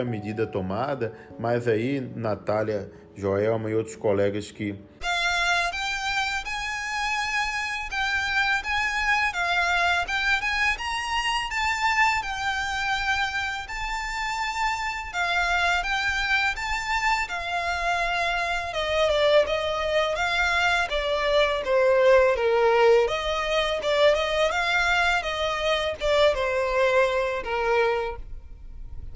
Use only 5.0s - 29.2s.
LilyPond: \new Staff \with { instrumentName = "violin" } { \time 4/4 \tempo 4 = 83 f''4 g''4 gis''2 | g''4 gis''4 f''4 g''8 gis''8 | ais''4 a''4 g''2 | a''2 f''4 g''4 |
a''4 f''2 dis''8 d''8 | dis''4 f''4 d''4 c''4 | ais'4 dis''4 d''8 dis''8 f''4 | dis''4 d''8 c''4. ais'4 | }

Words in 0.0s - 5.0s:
medida tomada, mas aí Natália, Joelma e outros colegas que,